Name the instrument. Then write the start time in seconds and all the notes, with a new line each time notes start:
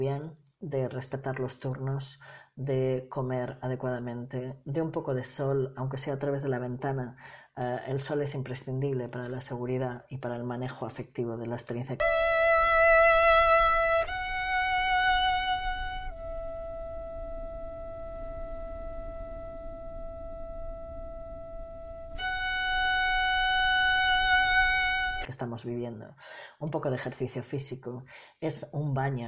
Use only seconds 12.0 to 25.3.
violin
12.00 E5
14.07 F#5
16.10 E5
22.18 F#5